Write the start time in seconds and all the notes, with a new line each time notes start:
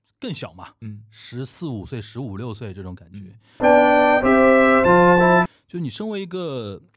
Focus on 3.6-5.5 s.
3.60 B3 D4 D5 G5
4.21 C4 G4 C5 E5
4.84 F3 F4 A5
5.19 E4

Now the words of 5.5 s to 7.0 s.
就你身为一个